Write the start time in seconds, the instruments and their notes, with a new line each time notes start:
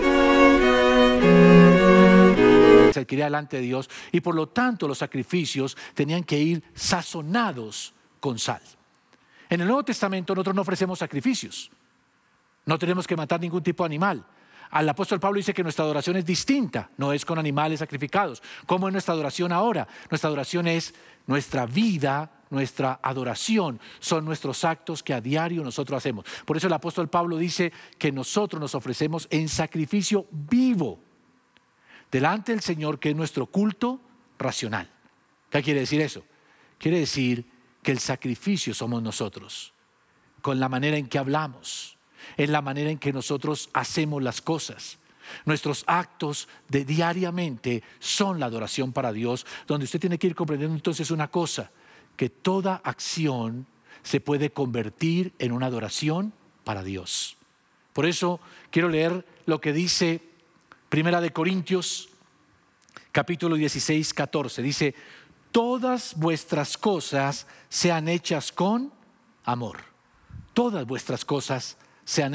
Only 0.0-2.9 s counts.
0.00 cello A#3, viola C#4, violin F#4 C#5
0.59 cello B3, viola B3, violin D#5
1.20 cello F3, violin G#4 C#5
1.74 cello F#3, viola A#3, violin F#4
2.33 cello B2, viola B3, violin D#4 G#4
2.62 viola A#3